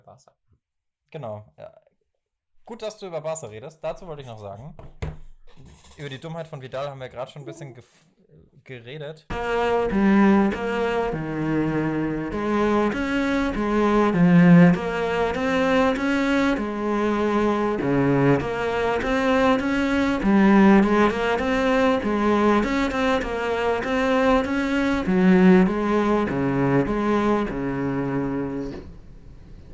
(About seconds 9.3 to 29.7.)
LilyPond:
\new Staff \with { instrumentName = "cello" } { \time 4/4 \tempo 4 = 99 ais4 g4 ais4 dis4~ | dis4 gis4 cis'4 gis4 | f4 ais4 c'4 cis'4 | gis2 cis4 ais4 |
c'4 cis'4 g4 gis8 ais8 | c'4 gis4 cis'8 c'8 ais4 | c'4 cis'4 fis4 gis4 | cis4 gis4 cis2 | }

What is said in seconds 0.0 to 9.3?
Barca. Genau. Ja. Gut, dass du über Barca redest. Dazu wollte ich noch sagen. Über die Dummheit von Vidal haben wir gerade schon ein bisschen geredet.